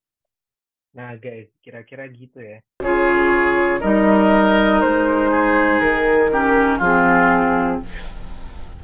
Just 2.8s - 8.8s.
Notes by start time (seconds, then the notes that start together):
2.80 C#3 F4 G#4 C#5
3.80 G3 D#4 A#4 D#5
4.81 G#3 C5
5.30 G#4
5.80 D#3 A#4
6.31 C#4 G4
6.78 F3 C4 F4 G#4